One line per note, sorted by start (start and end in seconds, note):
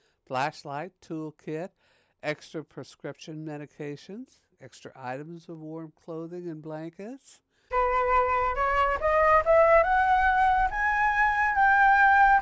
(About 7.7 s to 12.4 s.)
7.71 8.55 B4
8.55 8.98 C#5
9.00 9.43 D#5
9.45 9.83 E5
9.83 10.69 F#5
10.70 11.55 G#5
11.55 12.40 G5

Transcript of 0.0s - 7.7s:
flashlight, toolkit, extra prescription medications, extra items of warm clothing and blankets,